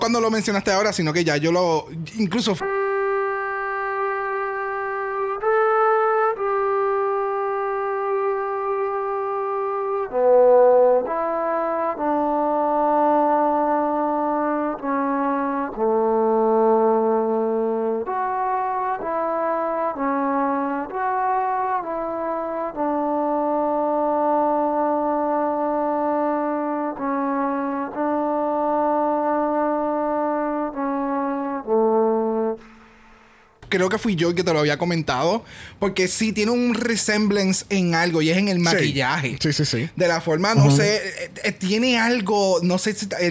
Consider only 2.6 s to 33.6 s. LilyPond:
\new Staff \with { instrumentName = "trombone" } { \time 4/4 \tempo 4 = 64 g'2. a'4 | g'1 | b4 e'4 d'2~ | d'4 cis'4 a2~ |
a8 fis'4 e'4 cis'4 fis'8~ | fis'8 e'4 d'2~ d'8~ | d'2 cis'4 d'4~ | d'2 cis'4 a4 | }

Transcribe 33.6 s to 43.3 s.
creo que fui yo el que te lo había comentado. Porque sí tiene un resemblance en algo y es en el maquillaje. Sí, sí, sí. De la forma, no sé, eh, eh, tiene algo, no sé si es